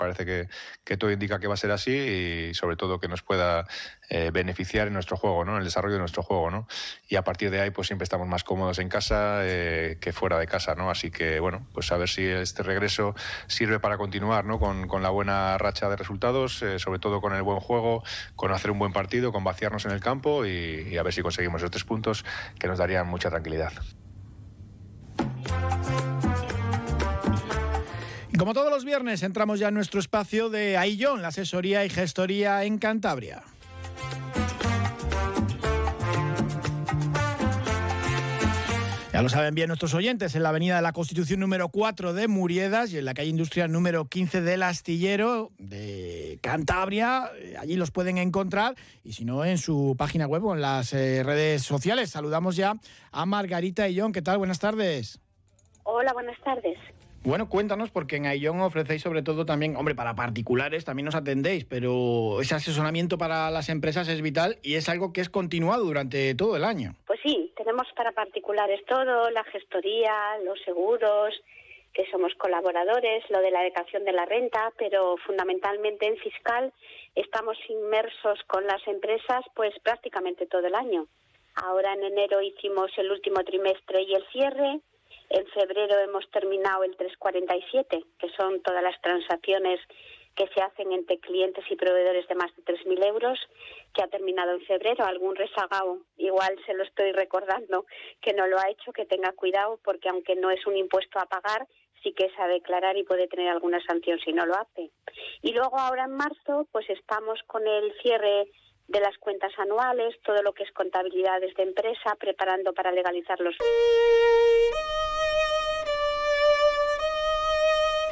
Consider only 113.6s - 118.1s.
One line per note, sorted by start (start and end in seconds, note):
113.60 114.72 A#4
114.72 115.85 D#5
115.85 116.99 D5
116.99 118.11 D#5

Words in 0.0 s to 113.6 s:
Parece que, que todo indica que va a ser así y sobre todo que nos pueda eh, beneficiar en nuestro juego, ¿no? En el desarrollo de nuestro juego, ¿no? Y a partir de ahí, pues siempre estamos más cómodos en casa que fuera de casa, ¿no? Así que, bueno, pues a ver si este regreso sirve para continuar, ¿no? Con, con la buena racha de resultados, sobre todo con el buen juego, con hacer un buen partido, con vaciarnos en el campo y, y a ver si conseguimos esos tres puntos que nos darían mucha tranquilidad. Y como todos los viernes, entramos ya en nuestro espacio de Aillón, la asesoría y gestoría en Cantabria. Ya lo saben bien nuestros oyentes, en la avenida de la Constitución número 4 de Muriedas y en la calle Industrial número 15 del Astillero de Cantabria. Eh, allí los pueden encontrar y si no en su página web o en las eh, redes sociales. Saludamos ya a Margarita y John. ¿Qué tal? Buenas tardes. Hola, buenas tardes. Bueno, cuéntanos, porque en Aillón ofrecéis sobre todo también, hombre, para particulares también os atendéis, pero ese asesoramiento para las empresas es vital y es algo que es continuado durante todo el año. Pues sí, tenemos para particulares todo, la gestoría, los seguros, que somos colaboradores, lo de la adecuación de la renta, pero fundamentalmente en fiscal estamos inmersos con las empresas pues prácticamente todo el año. Ahora en enero hicimos el último trimestre y el cierre en febrero hemos terminado el 347, que son todas las transacciones que se hacen entre clientes y proveedores de más de 3.000 euros, que ha terminado en febrero. Algún rezagado, igual se lo estoy recordando, que no lo ha hecho, que tenga cuidado, porque aunque no es un impuesto a pagar, sí que es a declarar y puede tener alguna sanción si no lo hace. Y luego ahora en marzo, pues estamos con el cierre de las cuentas anuales, todo lo que es contabilidad de empresa, preparando para legalizar los